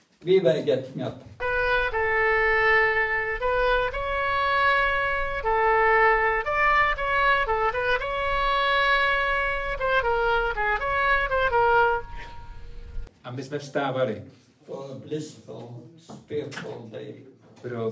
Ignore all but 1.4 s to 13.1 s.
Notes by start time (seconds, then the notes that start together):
1.40 B4
1.92 A4
3.40 B4
3.92 C#5
5.44 A4
6.45 D5
6.97 C#5
7.46 A4
7.73 B4
8.00 C#5
9.79 C5
10.03 A#4
10.55 G#4
10.79 C#5
11.29 C5
11.50 A#4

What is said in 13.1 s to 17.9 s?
A my jsme vstávali for a blissful, spiritual day. pro